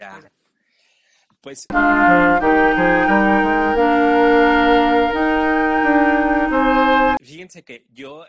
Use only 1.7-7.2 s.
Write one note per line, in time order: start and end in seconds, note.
1.70 2.06 G#3
1.70 2.38 D4
1.70 2.40 F4
1.70 2.40 F5
2.06 2.40 F3
2.39 2.74 D#3
2.39 3.76 D#4
2.39 2.74 G4
2.39 3.76 G5
2.76 3.07 F3
2.76 3.07 G#4
3.07 3.42 G3
3.07 6.47 A#4
3.43 3.74 G#3
3.74 5.10 A#3
3.74 5.12 D4
3.74 5.12 F5
5.12 7.16 D#4
5.12 5.81 D#4
5.12 6.49 G5
5.82 6.50 D4
6.50 7.17 C4
6.50 7.17 C5
6.50 7.17 G#5